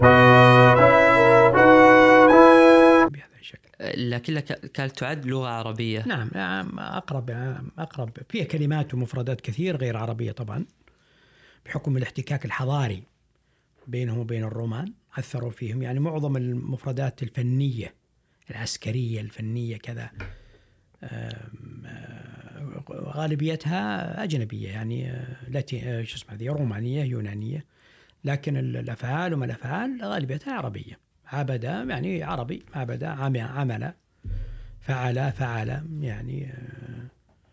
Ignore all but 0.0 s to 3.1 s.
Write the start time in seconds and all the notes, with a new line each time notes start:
0.00 B2 F#4 B4 D#5
0.75 C#4 E4 E5
1.15 A#4
1.53 D#4 F#4 B4 F#5
2.28 E4 G#5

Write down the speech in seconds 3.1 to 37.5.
بهذا الشكل. لكنها كانت تعد لغة عربية. نعم أقرب أقرب. فيها كلمات ومفردات كثير غير عربية طبعا بحكم الاحتكاك الحضاري بينهم وبين الرومان أثروا فيهم. يعني معظم المفردات الفنية العسكرية الفنية كذا غالبيتها أجنبية يعني لاتي شو اسمه هذه رومانية يونانية. لكن الأفعال وما الأفعال غالبيتها عربية. عبد يعني عربي عبد عمل فعل فعل يعني